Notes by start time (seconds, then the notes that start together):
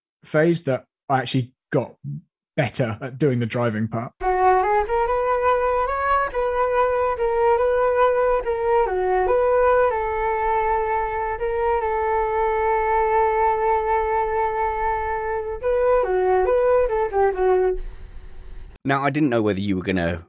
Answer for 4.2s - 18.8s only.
4.21 F#4
4.62 G#4
4.87 A#4
5.06 B4
5.87 C#5
6.32 B4
7.17 A#4
7.57 B4
8.45 A#4
8.86 F#4
9.27 B4
9.90 A4
11.38 A#4
11.80 A4
15.61 B4
16.03 F#4
16.45 B4
16.88 A4
17.11 G4
17.34 F#4